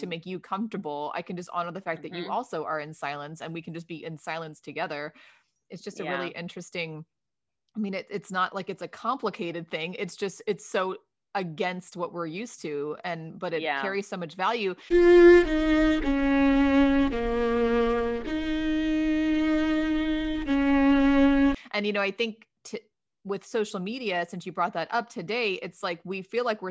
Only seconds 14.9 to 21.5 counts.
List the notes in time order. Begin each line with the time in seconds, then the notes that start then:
14.90 F4
15.45 D#4
16.03 C#4
17.11 A#3
18.26 D#4
20.46 C#4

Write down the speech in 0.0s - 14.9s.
to make you comfortable. I can just honor the fact mm-hmm. that you mm-hmm. also are in silence and we can just be in silence together. It's just a yeah. really interesting I mean, it, it's not like it's a complicated thing. It's just, it's so against what we're used to. And, but it yeah. carries so much value.